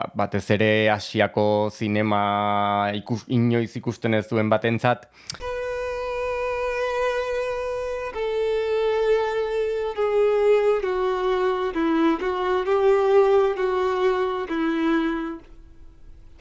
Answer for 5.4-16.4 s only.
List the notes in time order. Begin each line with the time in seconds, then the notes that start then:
5.40 B4
8.14 A4
9.95 G#4
10.82 F#4
11.74 E4
12.21 F#4
12.66 G4
13.56 F#4
14.48 E4